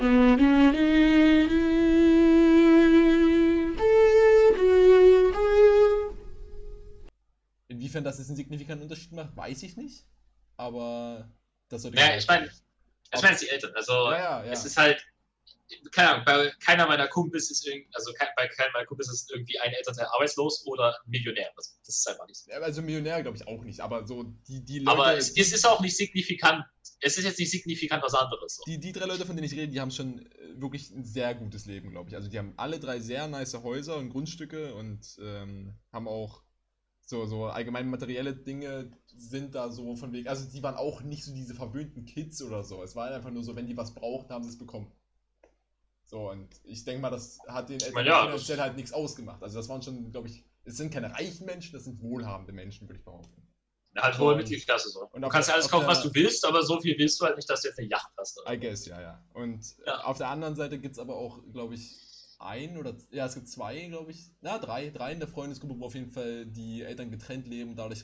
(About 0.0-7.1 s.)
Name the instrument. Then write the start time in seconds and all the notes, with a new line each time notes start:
viola
0.00 B3
0.38 C#4
0.73 D#4
1.48 E4
3.78 A4
4.56 F#4
5.33 G#4